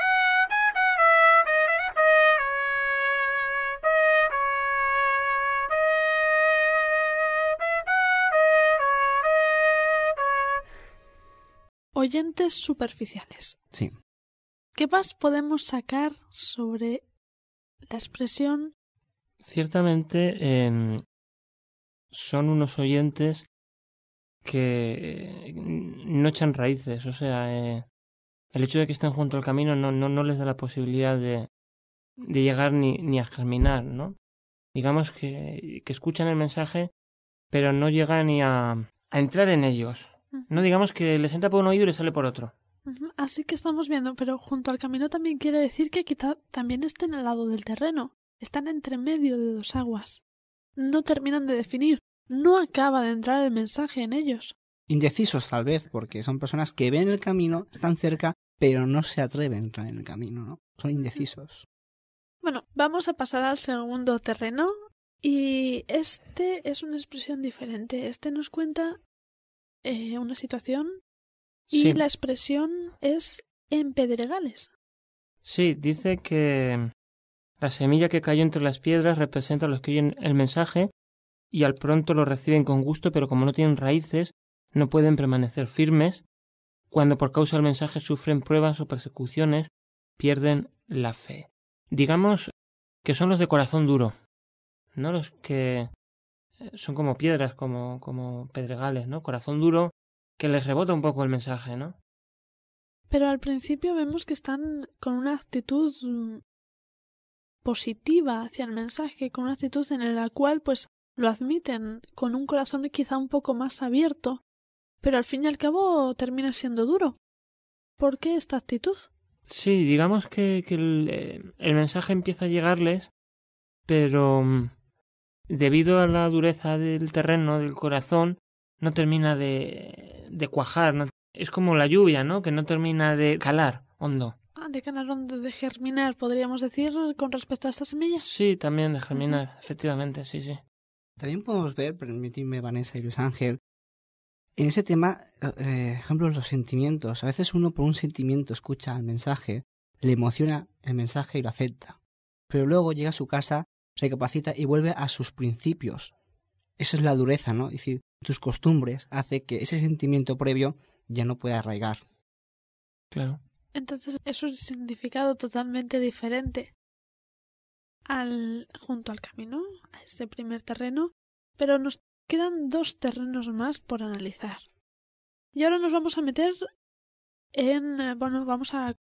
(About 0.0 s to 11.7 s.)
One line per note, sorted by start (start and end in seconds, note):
0.00 0.47 F#5
0.49 0.73 G#5
0.74 0.97 F#5
0.97 1.45 E5
1.45 1.68 D#5
1.68 1.78 E5
1.78 1.90 F#5
1.96 2.38 D#5
2.38 3.79 C#5
3.83 4.30 D#5
4.31 5.69 C#5
5.69 7.58 D#5
7.59 7.83 E5
7.86 8.31 F#5
8.31 8.78 D#5
8.79 9.23 C#5
9.23 10.17 D#5
10.17 10.64 C#5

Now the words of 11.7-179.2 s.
oyentes superficiales. Sí. ¿Qué más podemos sacar sobre la expresión Ciertamente em, son unos oyentes que eh, no echan raíces, o sea, eh, el hecho de que estén junto al camino no, no, no les da la posibilidad de, de llegar ni, ni a germinar, ¿no? Digamos que, que escuchan el mensaje, pero no llegan ni a, a entrar en ellos. No digamos que les entra por un oído y les sale por otro. Así que estamos viendo, pero junto al camino también quiere decir que quizá también estén al lado del terreno. Están entre medio de dos aguas. No terminan de definir. No acaba de entrar el mensaje en ellos. Indecisos tal vez, porque son personas que ven el camino, están cerca, pero no se atreven a entrar en el camino, ¿no? Son indecisos. Bueno, vamos a pasar al segundo terreno. Y este es una expresión diferente. Este nos cuenta eh, una situación y Sí. la expresión es en pedregales. Sí, dice que la semilla que cayó entre las piedras representa a los que oyen el mensaje y al pronto lo reciben con gusto, pero como no tienen raíces, no pueden permanecer firmes. Cuando por causa del mensaje sufren pruebas o persecuciones, pierden la fe. Digamos que son los de corazón duro, ¿no? Los que eh, son como piedras, como, como pedregales, ¿no? Corazón duro, que les rebota un poco el mensaje, ¿no? Pero al principio vemos que están con una actitud mm, positiva hacia el mensaje, con una actitud en la cual pues lo admiten con un corazón quizá un poco más abierto, pero al fin y al cabo termina siendo duro. ¿Por qué esta actitud? Sí, digamos que, que el, eh, el mensaje empieza a llegarles, pero mm, debido a la dureza del terreno, del corazón, no termina de, de cuajar. no- es como la lluvia, ¿no? Que no termina de calar hondo. Ah, de canarón de germinar, podríamos decir, con respecto a esta semilla. Sí, también de germinar, efectivamente, sí, sí. También podemos ver, permitidme Vanessa y Luis Ángel, en ese tema, eh, ejemplo, los sentimientos. A veces uno por un sentimiento escucha el mensaje, le emociona el mensaje y lo acepta. Pero luego llega a su casa, recapacita y vuelve a sus principios. Esa es la dureza, ¿no? Es decir, tus costumbres hace que ese sentimiento previo ya no pueda arraigar. Claro. Entonces es un significado totalmente diferente al junto al camino, a este primer terreno, pero nos quedan dos terrenos más por analizar. Y ahora nos vamos a meter en, eh, bueno, vamos a